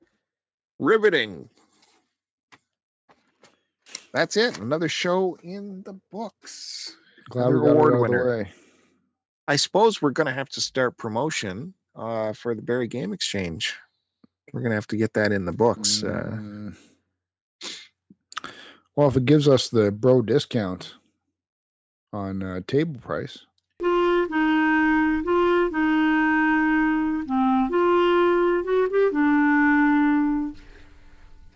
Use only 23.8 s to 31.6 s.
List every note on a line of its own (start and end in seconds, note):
23.80 24.27 F4
24.28 25.23 D#4
25.23 25.70 F4
25.70 27.23 D#4
27.25 27.69 C4
27.69 28.63 F4
28.63 28.87 F#4
28.90 29.11 G4
29.11 30.53 D4